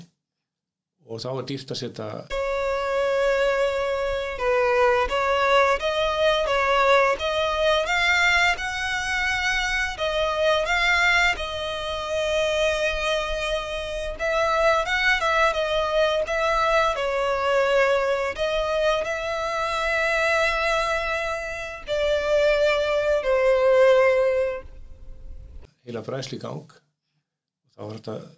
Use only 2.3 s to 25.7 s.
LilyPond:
\new Staff \with { instrumentName = "violin" } { \time 4/4 \tempo 4 = 86 cis''2. b'4 | cis''4 dis''4 cis''4 dis''4 | f''4 fis''2 dis''4 | f''4 dis''2.~ |
dis''4 e''4 fis''8 e''8 dis''4 | e''4 cis''2 dis''4 | e''1 | d''2 c''2 | }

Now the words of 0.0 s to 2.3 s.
og þá er dýrt að setja